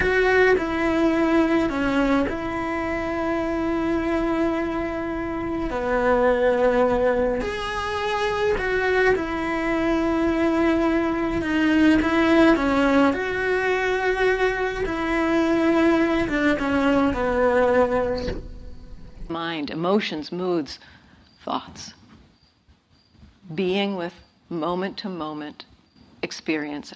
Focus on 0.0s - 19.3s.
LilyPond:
\new Staff \with { instrumentName = "cello" } { \time 4/4 \tempo 4 = 105 fis'4 e'2 cis'4 | e'1~ | e'2 b2~ | b4 gis'2 fis'4 |
e'1 | dis'4 e'4 cis'4 fis'4~ | fis'2 e'2~ | e'8 d'8 cis'4 b2 | }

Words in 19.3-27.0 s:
mind, emotions, moods, thoughts. Being with moment to moment experience